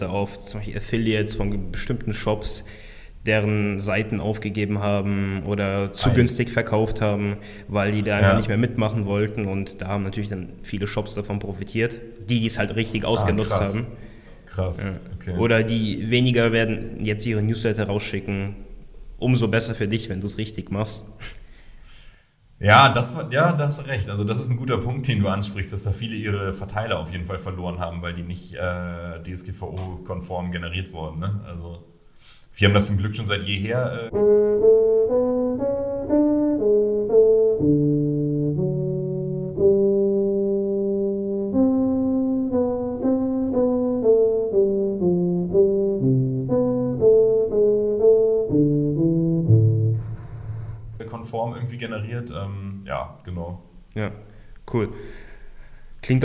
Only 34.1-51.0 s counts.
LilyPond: \new Staff \with { instrumentName = "tuba" } { \time 4/4 \tempo 4 = 121 gis4 a4 b4 cis'4 | d'4 gis4 a4 d4~ | d4 fis2 g4~ | g2. c'4~ |
c'4 b4 c'4 b4 | a4 g4 f4 g4 | c4 b4 a4 gis4 | a4 d4 e4 a,4 | }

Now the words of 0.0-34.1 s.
da oft zum Beispiel Affiliates von bestimmten Shops deren Seiten aufgegeben haben oder zu Nein. günstig verkauft haben, weil die da ja. nicht mehr mitmachen wollten und da haben natürlich dann viele Shops davon profitiert, die es halt richtig ausgenutzt ah, haben. Krass. Ja. Okay. Oder die weniger werden jetzt ihre Newsletter rausschicken. Umso besser für dich, wenn du es richtig machst. Ja, das war, ja, da hast du recht. Also das ist ein guter Punkt, den du ansprichst, dass da viele ihre Verteiler auf jeden Fall verloren haben, weil die nicht äh, DSGVO-konform generiert wurden. Ne? Also wir haben das zum Glück schon seit jeher